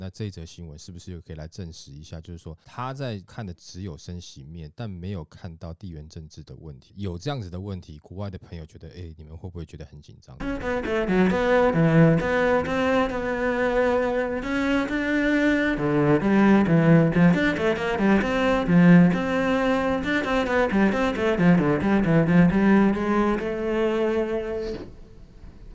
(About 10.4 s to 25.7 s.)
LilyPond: \new Staff \with { instrumentName = "cello" } { \time 4/4 \tempo 4 = 134 cis'8 b8 a8 fis8 b4 e4 | b4 c'4 b2~ | b4 cis'4 d'2 | d4 g4 e4 f8 d'8 |
a8 ais8 g8 c'4 f4 c'8~ | c'4. d'8 c'8 b8 g8 c'8 | a8 f8 d8 g8 e8 f8 g4 | gis4 a2. | }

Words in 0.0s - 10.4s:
那这则新闻是不是又可以来证实一下？就是说他在看的只有升息面，但没有看到地缘政治的问题。有这样子的问题，国外的朋友觉得，哎，你们会不会觉得很紧张？